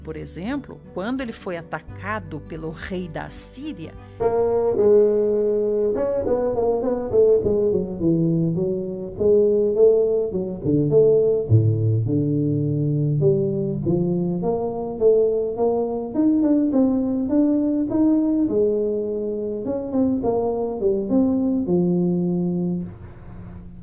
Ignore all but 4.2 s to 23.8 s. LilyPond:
\new Staff \with { instrumentName = "tuba" } { \time 4/4 \tempo 4 = 103 ais4 gis2 cis'8 b8 | ais8 b8 a8 gis8 fis8 e4 fis8~ | fis8 gis4 a4 fis8 d8 a8~ | a8 a,4 d2 g8~ |
g8 f4 ais4 a4 ais8~ | ais8 dis'8 d'8 c'4 d'4 dis'8~ | dis'8 gis2 cis'8 c'8 ais8~ | ais8 g8 c'4 f2 | }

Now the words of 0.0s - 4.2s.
por exemplo, quando ele foi atacado pelo rei da Síria,